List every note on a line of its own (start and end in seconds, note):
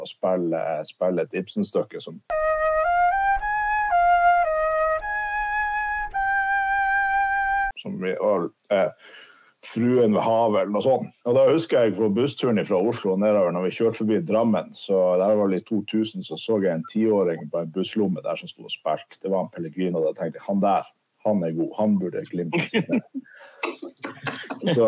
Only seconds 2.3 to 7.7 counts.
2.30 2.84 D#5
2.84 3.11 F5
3.11 3.38 G5
3.40 3.90 G#5
3.90 4.44 F5
4.44 4.98 D#5
5.00 6.08 G#5
6.13 7.71 G5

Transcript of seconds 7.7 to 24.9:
som vi og, uh, Fruen ved havet eller noe sånt. Og da husker jeg på bussturen fra Oslo nedover når vi kjørte forbi Drammen, så der var det i 2000, så så jeg en tiåring på en busslomme der som sto og spilte. Det var en Pellegrino. Da tenkte jeg han der, han er god. Han burde glimte sine. Så,